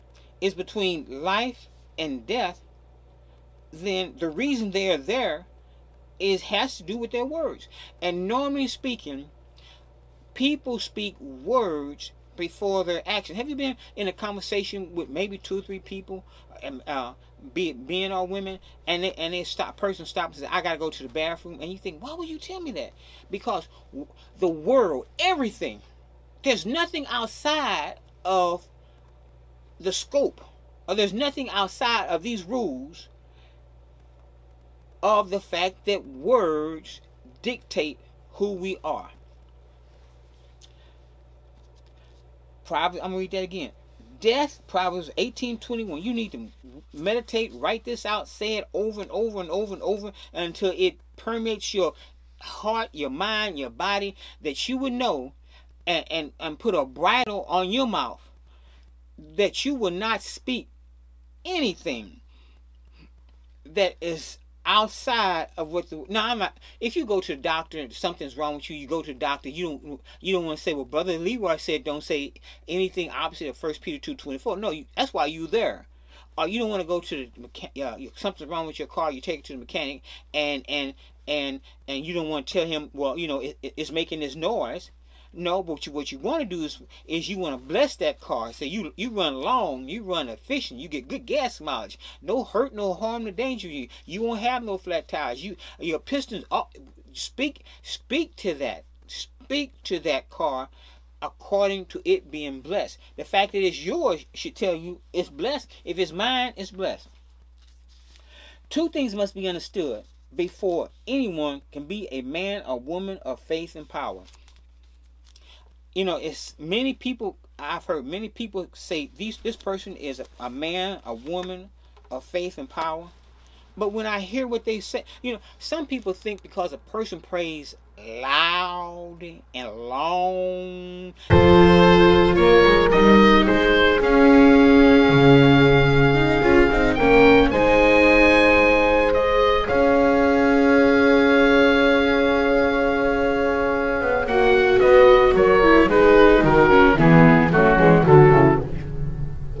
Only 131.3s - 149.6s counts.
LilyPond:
<<
  \new Staff \with { instrumentName = "oboe" } { \time 4/4 \tempo 4 = 111 c''2 cis''4 dis''4 | c''4 f''2.~ | f''2~ f''8 g''4 gis''8~ | gis''2~ gis''8 dis''4 f''8~ |
f''1~ | f''1 | fis''4 dis''4 cis''4 b'4 | ais'4 gis'4 fis'4 a'4 | }
  \new Staff \with { instrumentName = "horn" } { \time 4/4 a'2 ais'2 | gis'1~ | gis'2~ gis'8 ais'4 c''8~ | c''2.~ c''8 cis''8~ |
cis''1~ | cis''1~ | cis''4 b'4 ais'4 gis'4 | fis'4 e'4 cis'4 fis'8 e'8 | }
  \new Staff \with { instrumentName = "viola" } { \time 4/4 f'2. dis'4~ | dis'4 cis'2.~ | cis'4 dis'8 f'8 dis'8 cis'4 dis'8~ | dis'2~ dis'8 gis'4.~ |
gis'1~ | gis'1 | fis'2~ fis'8 e'8 dis'4~ | dis'8 cis'8 b4 a8 gis8 fis4 | }
  \new Staff \with { instrumentName = "double bass" } { \time 4/4 f2 ais8 gis8 g4 | gis4 cis'2 cis4~ | cis4. cis'8 c'8 ais4 gis8~ | gis2.~ gis8 cis'8~ |
cis'1~ | cis'2.~ cis'8 b8 | ais4 b4 fis4 gis4 | dis4 e4 fis8 e8 d8 cis8 | }
>>